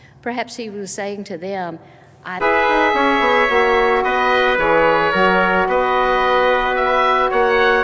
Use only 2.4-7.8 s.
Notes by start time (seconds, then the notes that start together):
2.40 E4 G#4 B4 E5
2.69 D#4
2.94 C#4 C#5
3.19 B3
3.47 A#3 F#4
4.03 B3 B4 D#5
4.57 E3 G#4 C#5
5.12 F#3 F#4 A#4
5.67 B3 B4 D#5
6.75 E5
7.30 A#3 C#5 F#5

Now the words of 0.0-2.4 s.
Perhaps he was saying to them, I